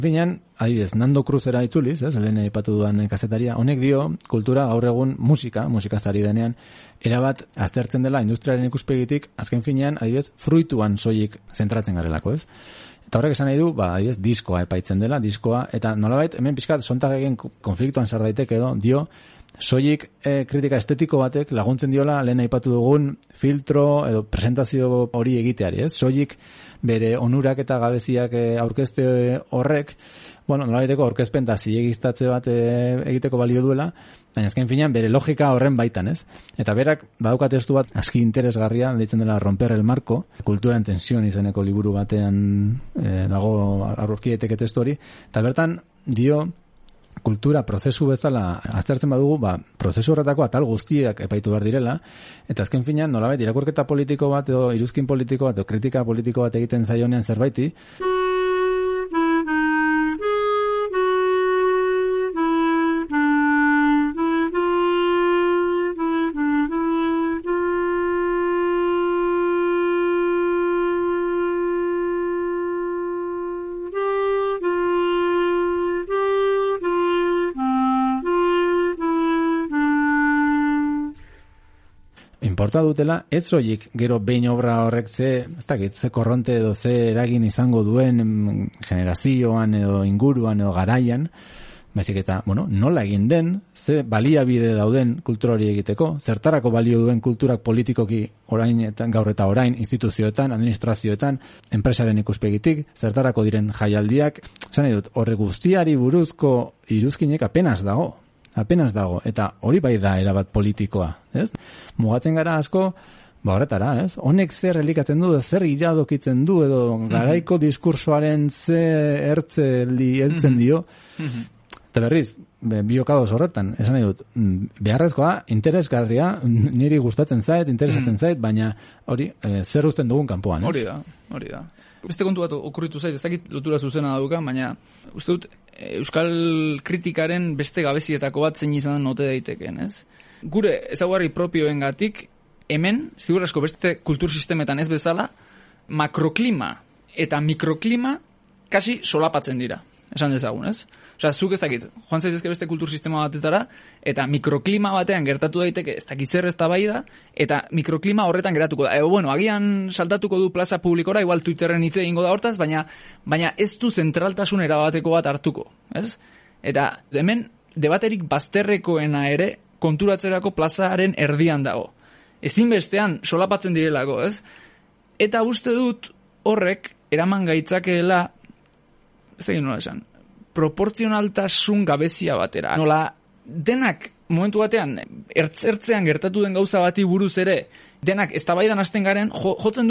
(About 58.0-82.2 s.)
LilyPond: \new Staff \with { instrumentName = "clarinet" } { \time 4/4 \tempo 4 = 83 fis'4. e'8 dis'4 gis'4 | fis'2 e'4 d'4~ | d'8 e'8 f'2 e'8 d'8 | e'4 f'2.~ |
f'1~ | f'2 g'4 f'4~ | f'4 g'4 f'4 c'4 | f'4 e'4 d'2 | }